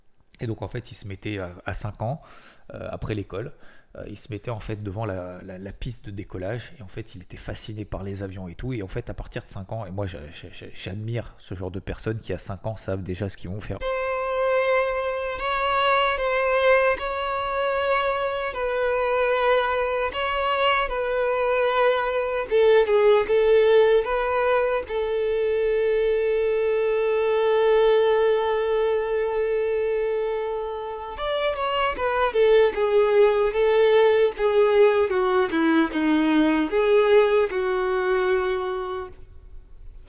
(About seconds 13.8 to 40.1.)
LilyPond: \new Staff \with { instrumentName = "violin" } { \time 4/4 \tempo 4 = 76 c''2 cis''4 c''4 | cis''2 b'2 | cis''4 b'2 a'8 gis'8 | a'4 b'4 a'2~ |
a'1~ | a'2 d''8 cis''8 b'8 a'8 | gis'4 a'4 gis'4 fis'8 e'8 | dis'4 gis'4 fis'2 | }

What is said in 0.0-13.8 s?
Et donc en fait, il se mettait à, 5 ans, après l'école, il se mettait en fait devant la, la, piste de décollage et en fait, il était fasciné par les avions et tout. Et en fait, à partir de 5 ans, et moi j'admire ce genre de personnes qui à 5 ans savent déjà ce qu'ils vont faire